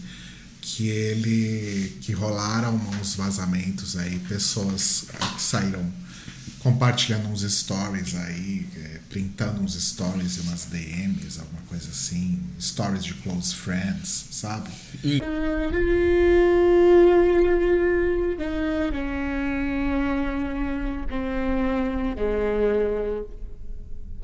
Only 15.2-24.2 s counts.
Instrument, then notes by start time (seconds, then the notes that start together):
viola
15.20 D#4
15.72 F4
18.38 D#4
18.92 C#4
21.09 C4
22.16 G#3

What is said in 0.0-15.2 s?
que ele. que rolaram uns vazamentos aí, pessoas que saíram compartilhando uns stories aí, é, printando uns stories e umas DMs, alguma coisa assim, stories de close friends, sabe?